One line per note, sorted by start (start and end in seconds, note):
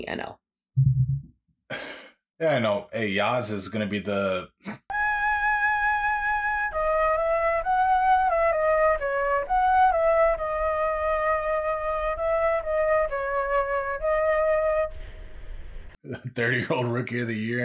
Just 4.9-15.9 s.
4.90 6.72 G#5
6.72 7.17 D#5
7.17 7.62 E5
7.63 8.29 F#5
8.29 8.52 E5
8.52 8.97 D#5
8.99 9.45 C#5
9.47 9.91 F#5
9.91 10.36 E5
10.37 12.16 D#5
12.16 12.62 E5
12.63 13.08 D#5
13.09 13.99 C#5
13.99 14.90 D#5